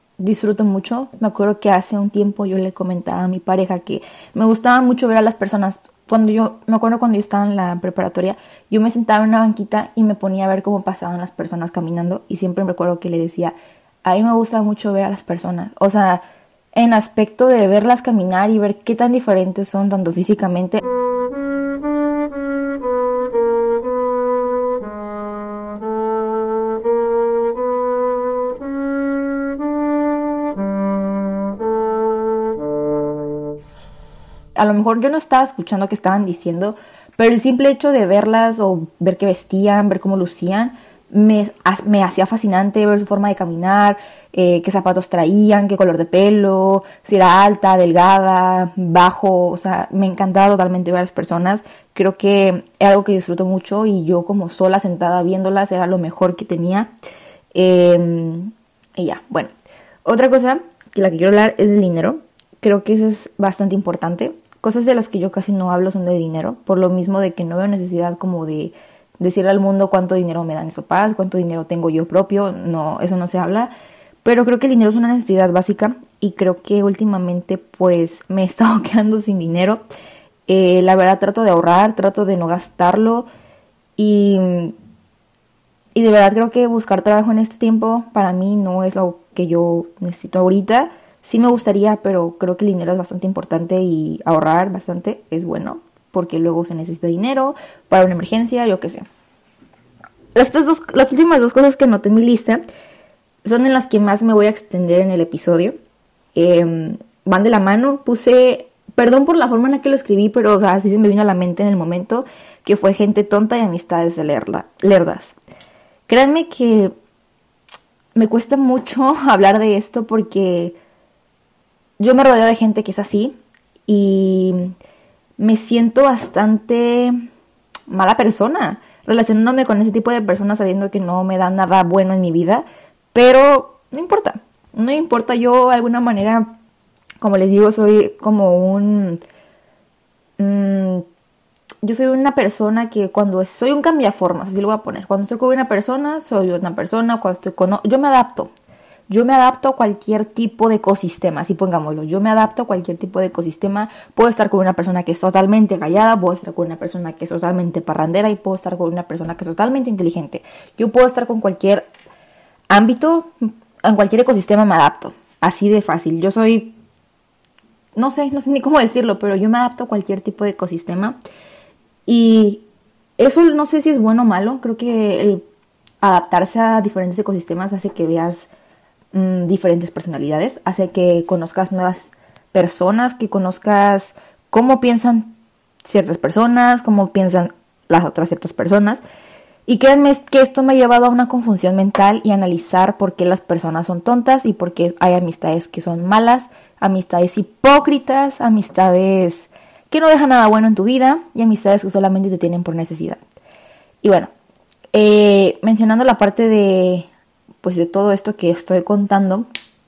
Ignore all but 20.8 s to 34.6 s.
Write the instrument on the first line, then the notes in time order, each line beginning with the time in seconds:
bassoon
20.80 B3
21.29 C#4
21.80 D4
22.29 C#4
22.80 B3
23.31 A#3
23.80 B3
24.80 G#3
25.79 A3
26.82 A#3
27.54 B3
28.59 C#4
29.57 D4
30.55 G3
31.58 A3
32.55 D3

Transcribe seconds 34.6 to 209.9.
A lo mejor yo no estaba escuchando qué estaban diciendo, pero el simple hecho de verlas o ver qué vestían, ver cómo lucían, me, me hacía fascinante ver su forma de caminar, eh, qué zapatos traían, qué color de pelo, si era alta, delgada, bajo, o sea, me encantaba totalmente ver a las personas. Creo que es algo que disfruto mucho y yo como sola sentada viéndolas era lo mejor que tenía. Em, y ya, bueno, otra cosa que la que quiero hablar es del dinero. Creo que eso es bastante importante. Cosas de las que yo casi no hablo son de dinero, por lo mismo de que no veo necesidad como de decirle al mundo cuánto dinero me dan mis papás, cuánto dinero tengo yo propio, no, eso no se habla. Pero creo que el dinero es una necesidad básica y creo que últimamente pues me he estado quedando sin dinero. Eh, la verdad trato de ahorrar, trato de no gastarlo y, y de verdad creo que buscar trabajo en este tiempo para mí no es lo que yo necesito ahorita. Sí me gustaría, pero creo que el dinero es bastante importante y ahorrar bastante es bueno, porque luego se necesita dinero para una emergencia, yo qué sé. Estas dos, las últimas dos cosas que anoté en mi lista son en las que más me voy a extender en el episodio. Em, van de la mano, puse, perdón por la forma en la que lo escribí, pero o sea, así se me vino a la mente en el momento, que fue gente tonta y amistades de lerdas. Créanme que me cuesta mucho hablar de esto porque yo me rodeo de gente que es así y me siento bastante mala persona relacionándome con ese tipo de personas sabiendo que no me dan nada bueno en mi vida, pero no importa, no importa, yo de alguna manera, como les digo, soy como un... Mm, yo soy una persona que cuando soy un cambiaformas, así lo voy a poner. Cuando estoy con una persona, soy una persona. Cuando estoy con. Yo me adapto. Yo me adapto a cualquier tipo de ecosistema, así pongámoslo. Yo me adapto a cualquier tipo de ecosistema. Puedo estar con una persona que es totalmente callada, puedo estar con una persona que es totalmente parrandera y puedo estar con una persona que es totalmente inteligente. Yo puedo estar con cualquier ámbito, en cualquier ecosistema me adapto. Así de fácil. Yo soy. No sé, no sé ni cómo decirlo, pero yo me adapto a cualquier tipo de ecosistema. Y eso no sé si es bueno o malo, creo que el adaptarse a diferentes ecosistemas hace que veas mm, diferentes personalidades, hace que conozcas nuevas personas, que conozcas cómo piensan ciertas personas, cómo piensan las otras ciertas personas. Y créanme que esto me ha llevado a una confusión mental y analizar por qué las personas son tontas y por qué hay amistades que son malas, amistades hipócritas, amistades que no dejan nada bueno en tu vida y amistades que solamente te tienen por necesidad. Y bueno, eh, mencionando la parte de, pues de todo esto que estoy contando,